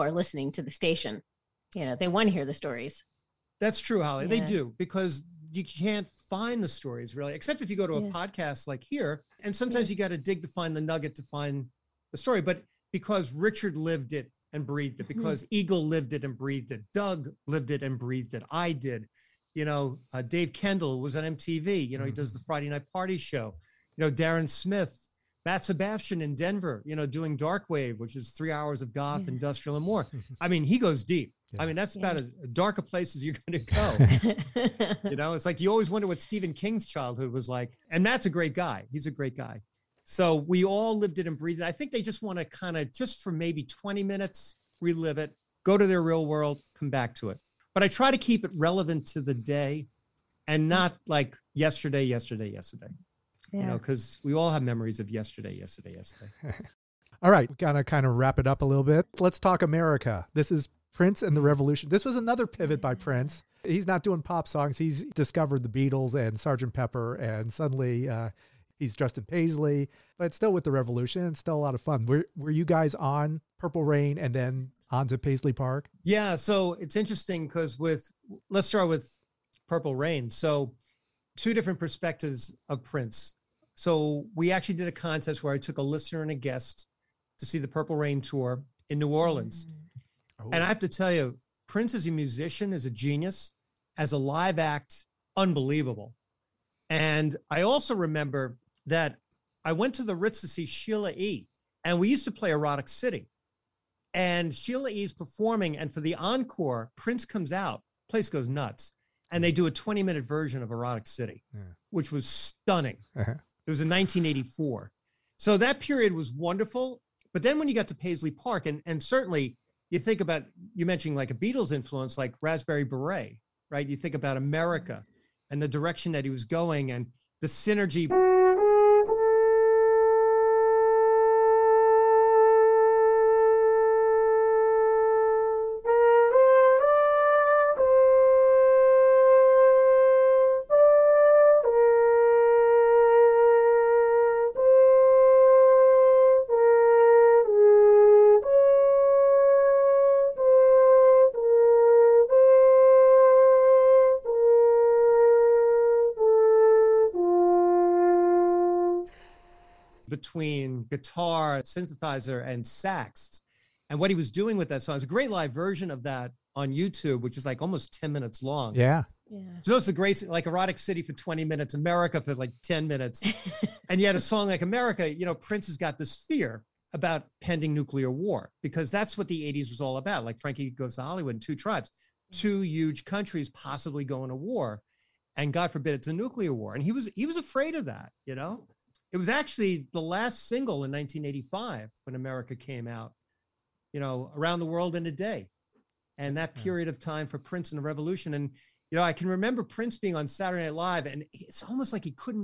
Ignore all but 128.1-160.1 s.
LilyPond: \new Staff \with { instrumentName = "horn" } { \time 4/4 \tempo 4 = 62 fis'8 gis'8 a'2.~ | a'1 | ais'8 c''8 d''4 c''2~ | c''4 d''4 ais'2~ |
ais'4 c''2 ais'4 | gis'4 cis''2 c''4 | ais'4 c''2 ais'4~ | ais'4 a'4 f'2 | }